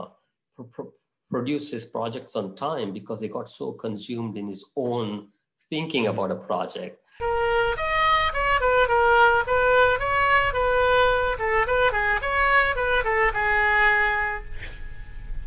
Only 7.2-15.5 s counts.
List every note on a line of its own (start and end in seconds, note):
7.20 7.76 A#4
7.77 8.32 D#5
8.33 8.60 C#5
8.60 8.88 B4
8.88 9.43 A#4
9.46 9.99 B4
9.99 10.53 C#5
10.53 11.36 B4
11.38 11.66 A4
11.67 11.92 B4
11.92 12.19 G#4
12.22 12.75 C#5
12.75 13.03 B4
13.04 13.32 A4
13.33 14.44 G#4